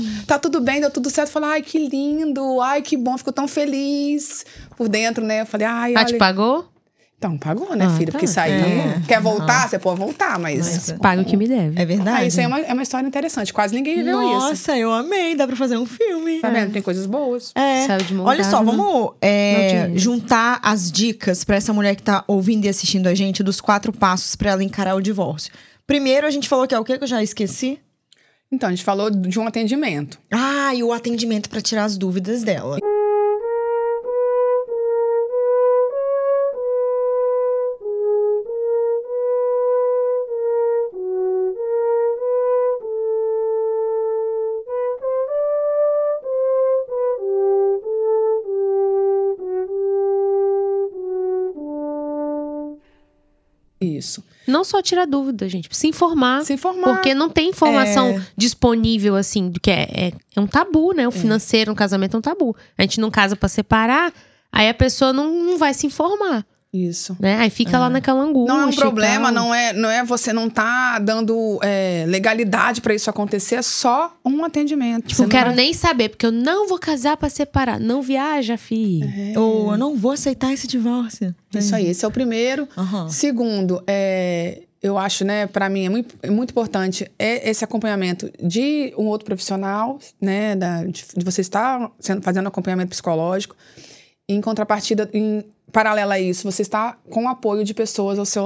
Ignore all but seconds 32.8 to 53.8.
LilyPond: \new Staff \with { instrumentName = "horn" } { \time 4/4 \tempo 4 = 96 gis'4 ais'4 b'4 ais'4 | b'4 cis''4 b'2 | gis'4 ais'4 b'2 | ais'4 fis'4 ais'4 b'4 |
a'2. b'8 c''8 | d''4. c''4 b'8 g'4 | a'4 g'4. fis'8 g'4~ | g'4 fis'4 d'2 | }